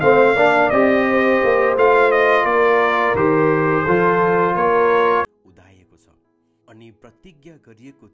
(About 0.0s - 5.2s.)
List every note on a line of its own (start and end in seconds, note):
0.00 0.35 A3
0.00 0.35 C4
0.00 0.35 C5
0.00 0.70 F5
0.35 0.70 A#3
0.35 0.72 D4
0.35 1.05 D5
0.70 1.41 C4
0.70 1.76 G4
0.70 1.74 D#5
1.09 2.46 C5
1.43 1.75 A#3
1.75 2.44 A3
1.75 3.16 F4
1.75 2.11 F5
2.11 2.45 D#5
2.44 3.13 A#3
2.44 3.84 A#4
2.44 3.15 D5
3.14 3.83 D#3
3.14 3.86 G4
3.14 4.55 C5
3.84 4.55 F3
3.84 5.25 F4
3.84 4.53 A4
4.55 5.24 A#3
4.55 5.25 A#4
4.55 5.25 C#5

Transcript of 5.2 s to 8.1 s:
उदाएको छ। अनि प्रतिज्ञा गरिएको